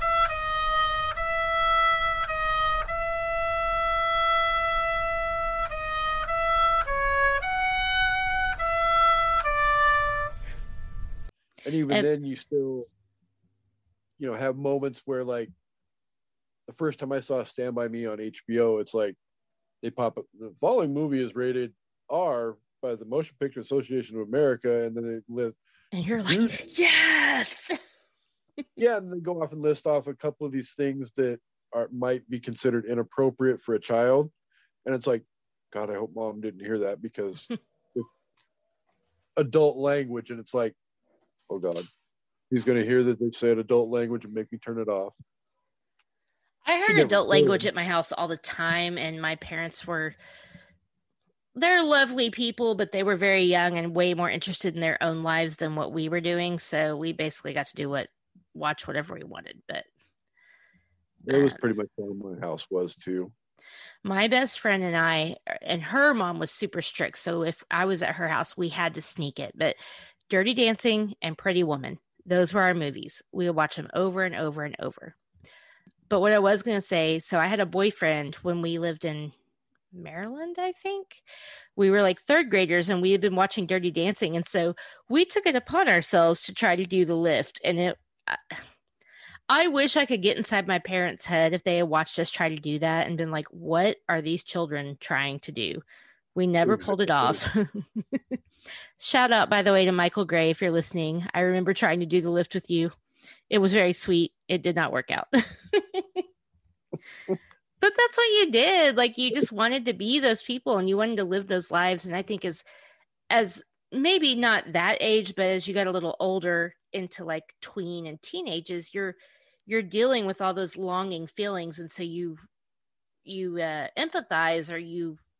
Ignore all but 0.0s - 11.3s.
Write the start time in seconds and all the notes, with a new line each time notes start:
0.00 E5
0.28 D#5
1.15 E5
2.27 D#5
2.87 E5
5.69 D#5
6.26 E5
6.86 C#5
7.41 F#5
8.58 E5
9.43 D5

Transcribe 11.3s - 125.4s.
and even And- then you still, you know, have moments where like the first time I saw Stand by Me on HBO, it's like they pop up. The following movie is rated R by the Motion Picture Association of America, and then they live And you're Dude. like, yes. yeah, and they go off and list off a couple of these things that are might be considered inappropriate for a child, and it's like, God, I hope mom didn't hear that because adult language, and it's like, oh God, he's gonna hear that they said adult language and make me turn it off. I heard adult language at my house all the time, and my parents were they're lovely people, but they were very young and way more interested in their own lives than what we were doing. So we basically got to do what watch whatever we wanted. But It was pretty much how my house was too. my best friend and I, and her mom was super strict. So if I was at her house, we had to sneak it. But Dirty Dancing and Pretty Woman, those were our movies. We would watch them over and over and over. But what I was going to say so I had a boyfriend when we lived in Maryland, I think. We were like third graders and we had been watching Dirty Dancing. And so we took it upon ourselves to try to do the lift. And it, I, I wish I could get inside my parents' head if they had watched us try to do that and been like, what are these children trying to do? We never pulled it off. Shout out, by the way, to Michael Gray if you're listening. I remember trying to do the lift with you. It was very sweet. It did not work out. but that's what you did. Like you just wanted to be those people and you wanted to live those lives. And I think as as maybe not that age, but as you got a little older into like tween and teenagers you're you're dealing with all those longing feelings. And so you you uh empathize or you